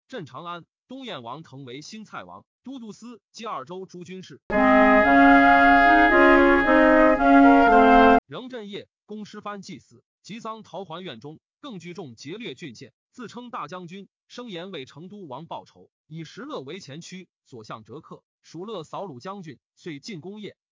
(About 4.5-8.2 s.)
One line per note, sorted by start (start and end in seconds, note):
4.50 5.03 G#3
4.50 5.02 C4
4.50 7.42 G#4
4.50 5.04 D#5
5.02 6.10 C#3
5.02 5.82 C#4
5.02 6.09 F5
5.84 6.09 D#4
6.09 6.64 C#4
6.09 6.62 F4
6.09 6.36 D#5
6.36 6.62 C#5
6.63 7.18 C4
6.63 7.14 D#4
6.63 7.16 D#5
7.14 7.67 C#4
7.14 7.66 C#4
7.14 8.18 F5
7.43 7.70 A#4
7.66 8.18 A3
7.66 8.18 C4
7.66 8.18 C5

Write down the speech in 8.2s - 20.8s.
仍镇业，公师藩祭祀，及丧逃还院中。更聚众劫掠郡县，自称大将军，声言为成都王报仇，以石勒为前驱，所向折客。蜀勒扫虏将军，遂进宫业。